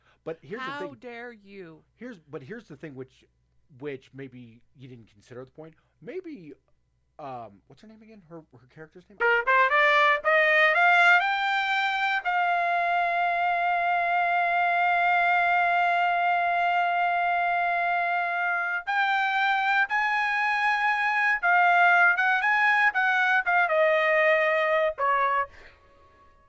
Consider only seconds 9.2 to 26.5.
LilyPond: \new Staff \with { instrumentName = "trumpet" } { \time 4/4 \tempo 4 = 118 ais'8 c''8 d''4 dis''4 f''4 | g''2 f''2~ | f''1~ | f''1~ |
f''2. g''4~ | g''4 gis''2. | f''4. fis''8 gis''4 fis''4 | f''8 dis''2~ dis''8 cis''4 | }